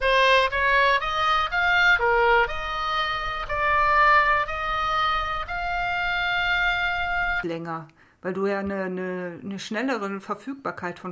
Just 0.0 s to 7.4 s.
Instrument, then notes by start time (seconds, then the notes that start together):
oboe
0.00 C5
0.50 C#5
1.00 D#5
1.51 F5
1.99 A#4
2.47 D#5
3.48 D5
4.47 D#5
5.47 F5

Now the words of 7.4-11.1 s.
länger weil du ja eine, eine, eine schnellere Verfügbarkeit von